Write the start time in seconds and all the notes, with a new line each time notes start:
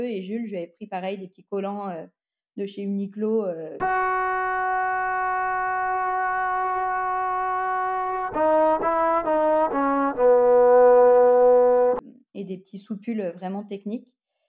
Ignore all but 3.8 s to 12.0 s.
3.80 F#4
8.34 D#4
8.82 E4
9.25 D#4
9.71 C#4
10.15 B3